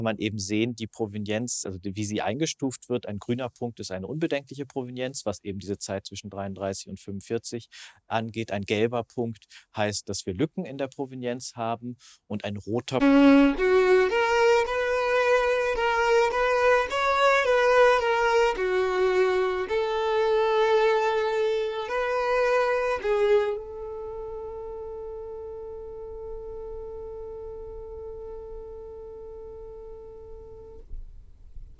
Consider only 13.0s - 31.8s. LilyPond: \new Staff \with { instrumentName = "violin" } { \time 4/4 \tempo 4 = 108 cis'4 fis'4 ais'4 b'4~ | b'4 ais'4 b'4 cis''4 | b'4 ais'4 fis'2 | a'1 |
b'2 gis'4 a'4~ | a'1~ | a'1~ | a'1 | }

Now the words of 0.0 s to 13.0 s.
man eben sehen, die Provenienz, also wie sie eingestuft wird. Ein grüner Punkt ist eine unbedenkliche Provenienz, was eben diese Zeit zwischen 33 und 45 angeht. Ein gelber Punkt heißt, dass wir Lücken in der Provenienz haben. Und ein roter